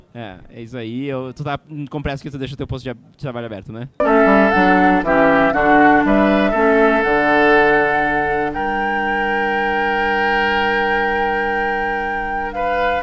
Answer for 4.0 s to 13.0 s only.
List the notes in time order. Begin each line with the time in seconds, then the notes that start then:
4.00 A3 C#4 A4
4.06 E5
4.25 G3
4.51 F#3 D4 F#5
5.02 E3 C#4 G4 E5
5.52 D3 D4 F#4 F#5
6.04 G3 B4 E5
6.50 A3 C#4 A4
7.02 D3 D4 F#5
8.53 G3 A#4 G5
12.52 B4 F5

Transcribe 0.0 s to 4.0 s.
É, é isso aí. Eu, tu tá com pressa que tu deixa o teu posto de, de trabalho aberto, né?